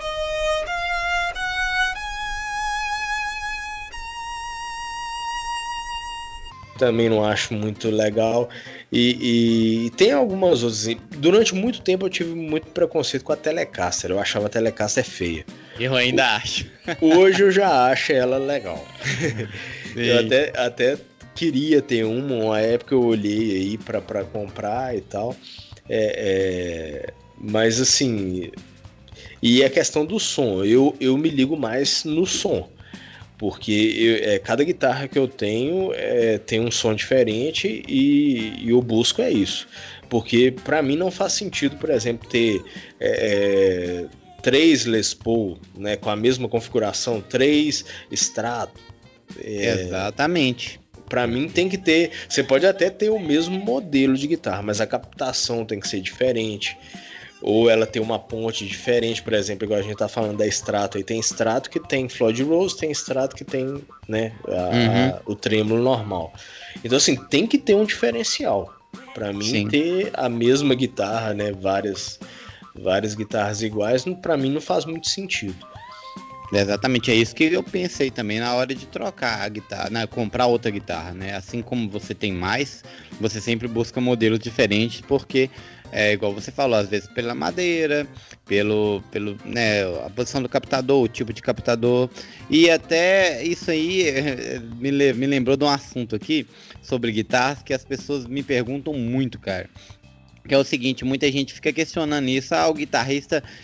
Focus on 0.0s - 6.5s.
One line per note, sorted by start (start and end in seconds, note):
0.00 0.65 D#5
0.66 1.32 F5
1.35 1.94 F#5
1.94 3.90 G#5
3.92 6.52 A#5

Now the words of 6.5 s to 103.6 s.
também não acho muito legal. E, e, tem algumas outras. Durante muito tempo eu tive muito preconceito com a Telecaster. Eu achava a Telecaster feia. Eu ainda acho. Hoje eu já acho ela legal. eu até, até queria ter uma, uma época eu olhei aí para comprar e tal. É, é, mas assim. E a questão do som, eu, eu me ligo mais no som porque eu, é, cada guitarra que eu tenho é, tem um som diferente e, e eu busco é isso. Porque para mim não faz sentido, por exemplo, ter é, é, três Les Paul né, com a mesma configuração, três Strato. É, Exatamente. Para mim tem que ter. Você pode até ter o mesmo modelo de guitarra, mas a captação tem que ser diferente ou ela tem uma ponte diferente, por exemplo, igual a gente tá falando da extrato, aí tem extrato que tem Floyd Rose, tem extrato que tem, né, a, uhum. a, o trêmulo normal. Então assim, tem que ter um diferencial. Para mim Sim. ter a mesma guitarra, né, várias várias guitarras iguais, para mim não faz muito sentido. Exatamente, é isso que eu pensei também na hora de trocar a guitarra, né, comprar outra guitarra, né? Assim como você tem mais, você sempre busca modelos diferentes, porque é igual você falou, às vezes pela madeira, pelo, pelo, né, a posição do captador, o tipo de captador, e até isso aí me, me lembrou de um assunto aqui sobre guitarras que as pessoas me perguntam muito, cara. Que é o seguinte, muita gente fica questionando isso, ah, o guitarrista